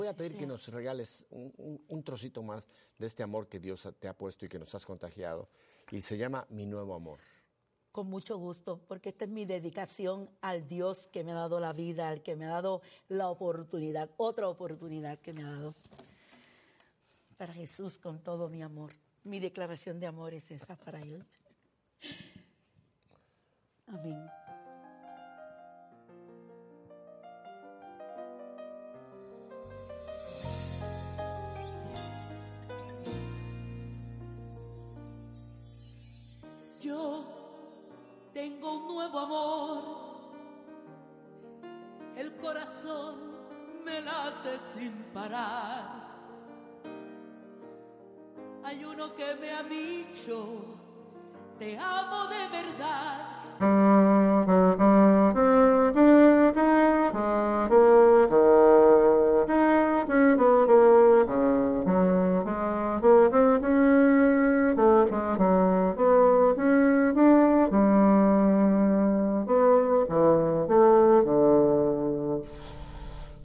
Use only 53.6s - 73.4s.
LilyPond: \new Staff \with { instrumentName = "bassoon" } { \time 4/4 \tempo 4 = 102 g4. fis8 g4 c'4 | d'4 dis'4 gis4 ais4 | dis2 dis'4 cis'8 b8 | ais4 cis4 fis4 gis4 |
ais8 c'8 cis'2 a8 gis8 | fis4 b4 cis'4 d'4 | g2. b4 | e4 a4 d2 | }